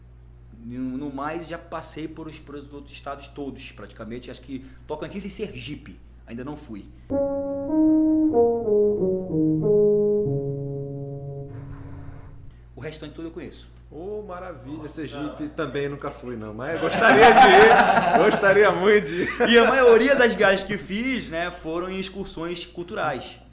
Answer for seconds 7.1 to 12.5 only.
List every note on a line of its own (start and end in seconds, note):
7.10 7.68 C#4
7.68 8.31 D#4
8.33 8.64 A#3
8.64 8.96 G#3
8.99 9.29 F#3
9.29 9.61 D#3
9.61 10.24 G#3
10.24 11.51 C#3